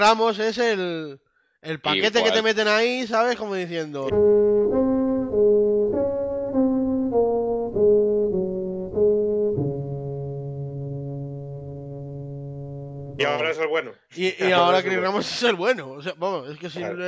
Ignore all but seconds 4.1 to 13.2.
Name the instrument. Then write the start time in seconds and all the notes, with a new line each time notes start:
tuba
4.10 G#3
4.71 C4
5.30 G#3
5.92 C#4
6.52 C4
7.11 A#3
7.74 G#3
8.31 F#3
8.93 G#3
9.56 C#3